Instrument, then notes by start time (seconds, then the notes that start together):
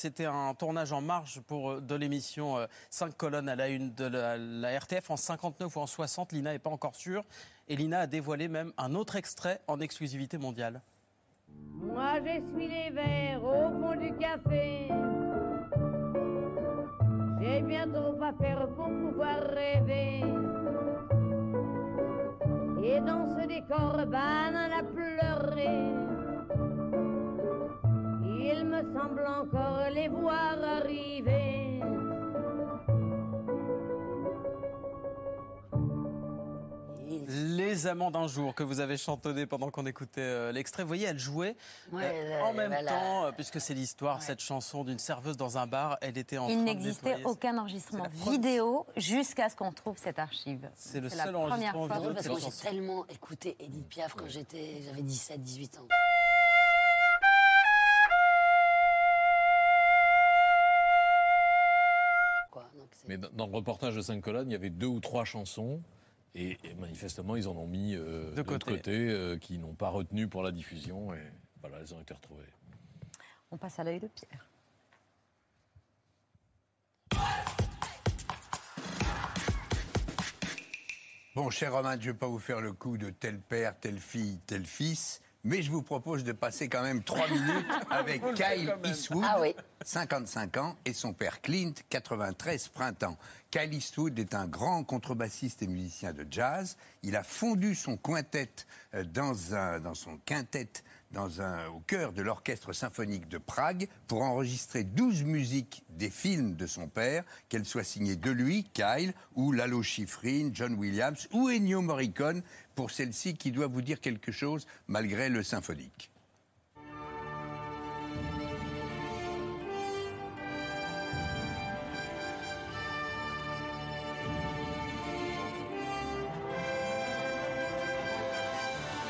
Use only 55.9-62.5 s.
trumpet
55.90 F5
57.21 G5
57.64 G#5
58.09 F5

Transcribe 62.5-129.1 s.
quoi. Donc Mais dans le reportage de 5 colonnes, il y avait deux ou trois chansons Et, et manifestement, ils en ont mis euh, De de côté. côté, euh, qui n'ont pas retenu pour la diffusion. Et voilà, elles ont été retrouvées. On passe à l'œil de Pierre. Bon, cher Romain, je ne vais pas vous faire le coup de tel père, telle fille, tel fils, mais je vous propose de passer quand même trois minutes avec Kyle. Eastwood, Ah oui. 55 ans, et son père Clint, 93 printemps. Kyle Eastwood est un grand contrebassiste et musicien de jazz. Il a fondu son quintet euh, dans, son quintet au cœur de l'orchestre symphonique de Prague pour enregistrer 12 musiques des films de son père, qu'elles soient signées de lui, Kyle, ou Lalo Schifrin, John Williams ou Ennio Morricone, pour celle-ci qui doit vous dire quelque chose malgré le symphonique.